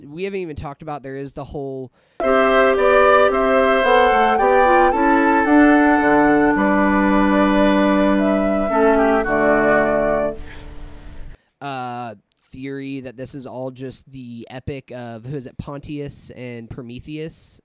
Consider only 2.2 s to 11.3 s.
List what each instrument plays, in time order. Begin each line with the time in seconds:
2.20 bassoon C4, clarinet G4, oboe C5, flute E5
2.76 bassoon B3, flute D5, oboe D5
3.29 bassoon C4, oboe C5, flute E5
3.82 bassoon B3, clarinet A4, flute F#5
4.11 bassoon A3
4.37 bassoon B3, clarinet G4, oboe D5, flute G5
4.65 clarinet F4
4.91 bassoon C#4, clarinet E4, oboe A4, flute A5
5.45 bassoon D4, clarinet D4, flute F#5
6.00 bassoon D3
6.55 bassoon G3, oboe B4, flute D5
8.18 flute E5
8.68 bassoon A3, clarinet C#4, oboe A4
8.97 oboe G4
9.23 bassoon D3, clarinet A3, oboe F#4, flute D5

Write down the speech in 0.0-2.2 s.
We haven't even talked about. There is the whole